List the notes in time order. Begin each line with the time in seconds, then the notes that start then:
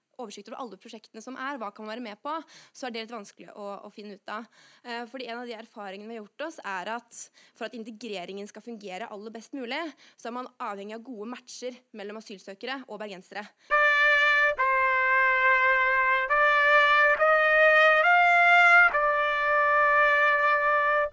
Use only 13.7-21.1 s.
13.70 D5
14.58 C5
16.29 D5
17.18 D#5
18.03 F5
18.92 D5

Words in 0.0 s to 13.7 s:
oversikt over alle prosjektene som er, hva kan man være med på, så er det litt vanskelig å, å finne ut av. Eh, fordi En av de erfaringene vi har gjort oss, er at for at integreringen skal fungere aller best mulig, så er man avhengig av gode matcher mellom asylsøkere og bergensere.